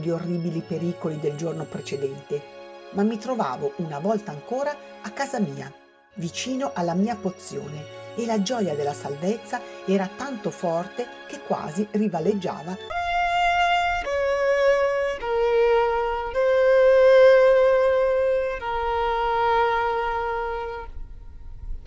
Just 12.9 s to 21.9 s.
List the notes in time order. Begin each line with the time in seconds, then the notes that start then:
12.90 F5
14.05 C#5
15.20 A#4
16.33 C5
18.59 A#4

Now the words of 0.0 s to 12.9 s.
gli orribili pericoli del giorno precedente. Ma mi trovavo una volta ancora a casa mia, vicino alla mia pozione, e la gioia della salvezza era tanto forte che quasi rivaleggiava